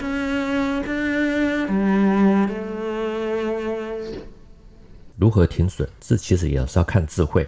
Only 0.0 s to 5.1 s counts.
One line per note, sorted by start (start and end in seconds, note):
0.00 0.82 C#4
0.86 1.68 D4
1.68 2.48 G3
2.48 4.12 A3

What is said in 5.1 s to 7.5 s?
如何停损？这其实也是要看智慧。